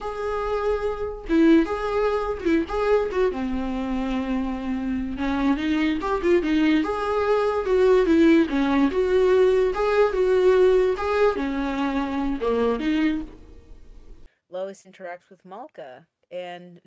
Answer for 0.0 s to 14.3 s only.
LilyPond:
\new Staff \with { instrumentName = "viola" } { \time 4/4 \tempo 4 = 145 gis'2. e'4 | gis'4.~ gis'16 fis'16 e'8 gis'4 fis'8 | c'1~ | c'8 cis'4 dis'4 g'8 f'8 dis'8~ |
dis'8 gis'2 fis'4 e'8~ | e'8 cis'4 fis'2 gis'8~ | gis'8 fis'2 gis'4 cis'8~ | cis'2 ais4 dis'4 | }